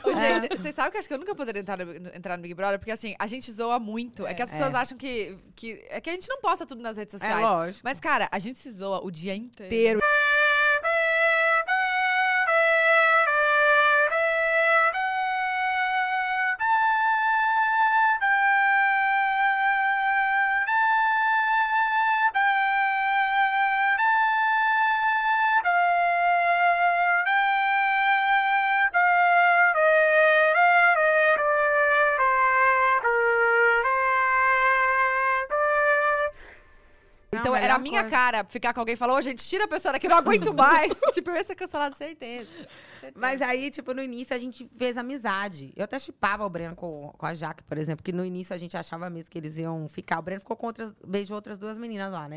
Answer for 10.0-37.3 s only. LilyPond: \new Staff \with { instrumentName = "trumpet" } { \time 4/4 \tempo 4 = 73 d''4 e''4 fis''4 e''4 | d''4 e''4 fis''2 | a''2 g''2~ | g''4 a''2 g''4~ |
g''4 a''2 f''4~ | f''4 g''2 f''4 | dis''4 f''8 dis''8 d''4 c''4 | ais'4 c''2 d''4 | }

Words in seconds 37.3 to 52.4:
Não, então era a minha coisa. cara ficar com alguém e falar, ô, gente, tira a pessoa daqui, eu não aguento mais. tipo, eu ia ser cancelado, certeza. certeza. Mas aí, tipo, no início a gente fez amizade. Eu até chipava o Breno com, com a Jaque, por exemplo, que no início a gente achava mesmo que eles iam ficar. O Breno ficou com outras, beijou outras duas meninas lá, né?